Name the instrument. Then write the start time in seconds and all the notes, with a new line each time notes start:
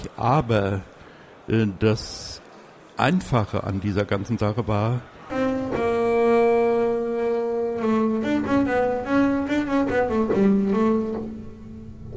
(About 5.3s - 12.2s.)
double bass
5.30 C4
5.75 A#3
7.81 A3
8.23 D4
8.46 C#4
8.65 B3
9.05 C#4
9.48 D4
9.66 C#4
9.90 B3
10.09 A3
10.33 G3
10.73 A3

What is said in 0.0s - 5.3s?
aber äh, das Einfache an dieser ganzen Sache war,